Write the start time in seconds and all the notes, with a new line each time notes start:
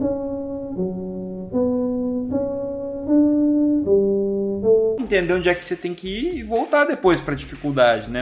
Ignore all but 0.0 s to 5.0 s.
0.00 C#4
0.76 F#3
1.52 B3
2.30 C#4
3.07 D4
3.85 G3
4.62 A3